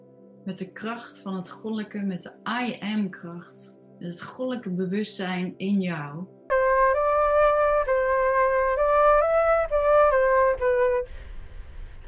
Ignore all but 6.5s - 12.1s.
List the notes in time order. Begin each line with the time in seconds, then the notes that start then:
6.50 C5
6.94 D5
7.86 C5
8.76 D5
9.21 E5
9.70 D5
10.10 C5
10.59 B4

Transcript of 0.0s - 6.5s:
met de kracht van het goddelijke, met de I am kracht, met het goddelijke bewustzijn in jou,